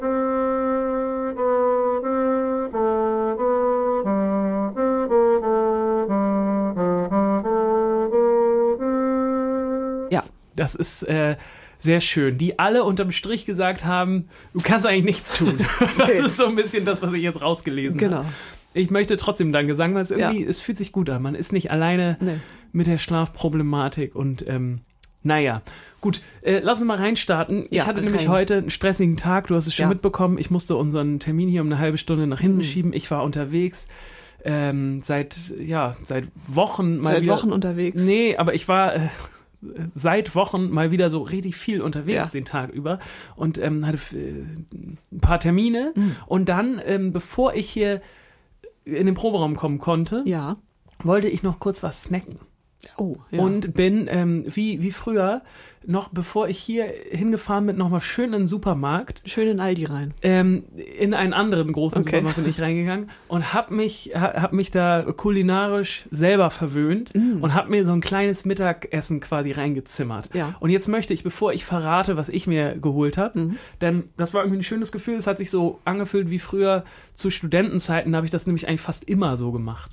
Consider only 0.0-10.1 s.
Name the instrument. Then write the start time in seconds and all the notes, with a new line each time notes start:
bassoon
0.00 C4
1.35 B3
2.01 C4
2.72 A3
3.36 B3
4.03 G3
4.75 C4
5.08 A#3
5.40 A3
6.07 G3
6.75 F3
7.09 G3
7.42 A3
8.10 A#3
8.77 C4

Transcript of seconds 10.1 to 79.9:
Ja. Das ist äh, sehr schön. Die alle unterm Strich gesagt haben, du kannst eigentlich nichts tun. Das Okay. ist so ein bisschen das, was ich jetzt rausgelesen Genau. habe. Ich möchte trotzdem Danke sagen, weil es irgendwie, es fühlt sich gut an. Man ist nicht alleine Nee. mit der Schlafproblematik und ähm, naja, gut, äh, lass uns mal reinstarten. Ja, ich hatte nämlich rein. heute einen stressigen Tag, du hast es schon Ja. mitbekommen. Ich musste unseren Termin hier um eine halbe Stunde nach hinten Mhm. schieben. Ich war unterwegs. Ähm, seit, ja, seit Wochen mal Seit wieder. Wochen unterwegs. Nee, aber ich war äh, seit Wochen mal wieder so richtig viel unterwegs Ja. den Tag über und ähm, hatte äh, ein paar Termine. Mhm. Und dann, ähm, bevor ich hier in den Proberaum kommen konnte, Ja. wollte ich noch kurz was snacken. Oh, ja. Und bin, ähm, wie, wie früher, noch bevor ich hier hingefahren bin, nochmal schön in den Supermarkt, schön in Aldi rein. ähm, in einen anderen großen Okay. Supermarkt bin ich reingegangen und hab mich, ha- hab mich da kulinarisch selber verwöhnt Mm. und hab mir so ein kleines Mittagessen quasi reingezimmert. Ja. Und jetzt möchte ich, bevor ich verrate, was ich mir geholt habe, Mhm. denn das war irgendwie ein schönes Gefühl, es hat sich so angefühlt wie früher zu Studentenzeiten, da habe ich das nämlich eigentlich fast immer so gemacht.